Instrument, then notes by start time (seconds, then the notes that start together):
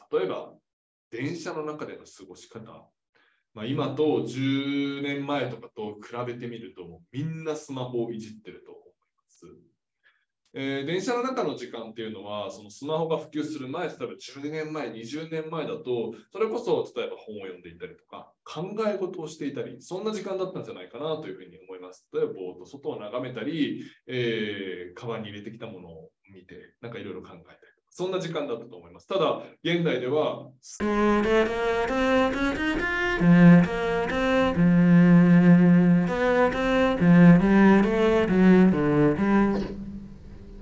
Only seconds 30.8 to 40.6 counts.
cello
30.80 G#3
31.24 A3
31.46 A#3
31.88 C4
32.33 C#4
32.56 D#4
32.79 F4
33.20 F3
33.64 A#3
34.10 C4
34.56 F3
36.07 B3
36.53 C4
37.00 F3
37.40 G3
37.83 A3
38.28 F#3
38.72 D3
39.17 G3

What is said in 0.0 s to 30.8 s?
例えば、電車の中での過ごし方、まあ、今と10年前とかと比べてみると、みんなスマホをいじってると思い ます。えー、電車の中の時間っていうのは、そのスマホが普及する前、例えば10年前、20年前だと、それこそ例えば本を読んでいたりとか、考え事をしていたり、そんな時間だったんじゃないかなというふうに思います。例えば、ぼーっと外を眺めたり、えー、カバンに入れてきたものを見て、なんかいろいろ考えたりとか、そんな時間だったと思います。ただ、現代では、